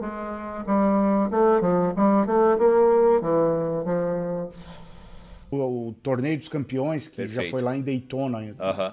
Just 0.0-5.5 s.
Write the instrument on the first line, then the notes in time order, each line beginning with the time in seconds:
bassoon
0.00 G#3
0.66 G3
1.30 A3
1.60 F3
1.96 G3
2.26 A3
2.58 A#3
3.21 E3
3.84 F3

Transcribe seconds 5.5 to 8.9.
o torneio dos campeões, que já Perfeito. foi lá em Daytona Aham.